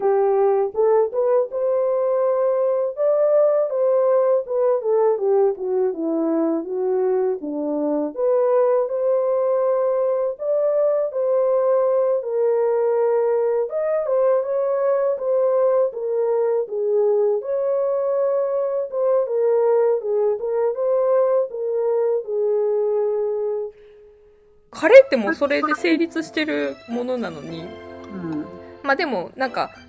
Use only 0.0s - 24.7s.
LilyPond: \new Staff \with { instrumentName = "horn" } { \time 4/4 \tempo 4 = 81 g'4 a'8 b'8 c''2 | d''4 c''4 b'8 a'8 g'8 fis'8 | e'4 fis'4 d'4 b'4 | c''2 d''4 c''4~ |
c''8 ais'2 dis''8 c''8 cis''8~ | cis''8 c''4 ais'4 gis'4 cis''8~ | cis''4. c''8 ais'4 gis'8 ais'8 | c''4 ais'4 gis'2 | }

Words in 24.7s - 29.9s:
カレーってもうそれで成立してるものなのに。うん。まあでも、なんか、